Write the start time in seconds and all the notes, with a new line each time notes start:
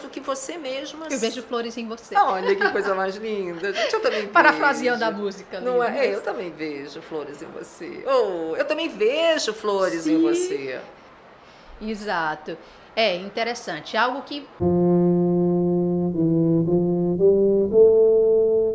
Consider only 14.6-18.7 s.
14.60 F3
16.13 E3
16.66 F3
17.18 G3
17.71 A3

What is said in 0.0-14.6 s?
do que você mesma. Eu vejo flores em você. Olha que coisa mais linda. Gente, eu também Parafraseando a música. Não é? É, eu também vejo flores em você. Oh, eu também vejo flores em Sim. você. Exato. É interessante. Algo que